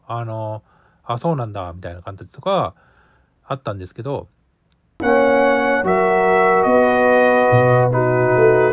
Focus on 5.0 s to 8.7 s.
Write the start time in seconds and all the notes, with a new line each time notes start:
5.00 A#3 C#4 C#5 F#5
5.83 F#3 F#4 A#4 E5
6.62 B3 D#5
6.69 B4
7.51 B2
7.90 D#4 F#4 B4
8.36 A3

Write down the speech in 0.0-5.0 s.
あの、あ、そうなんだ、みたいな感じとか、あったんですけど、